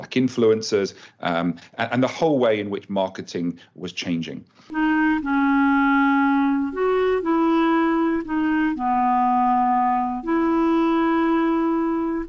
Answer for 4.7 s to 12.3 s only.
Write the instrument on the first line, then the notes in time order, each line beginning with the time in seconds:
clarinet
4.70 D#4
5.21 C#4
6.72 F#4
7.22 E4
8.24 D#4
8.75 B3
10.23 E4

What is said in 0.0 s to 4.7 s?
like influencers um, and, and the whole way in which marketing was changing.